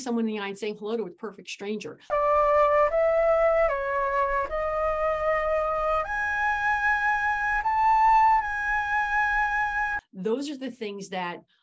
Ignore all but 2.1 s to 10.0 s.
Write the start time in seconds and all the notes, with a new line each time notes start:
2.10 D5
2.90 E5
3.68 C#5
4.49 D#5
6.04 G#5
7.63 A5
8.41 G#5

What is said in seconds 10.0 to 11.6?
Those are the things that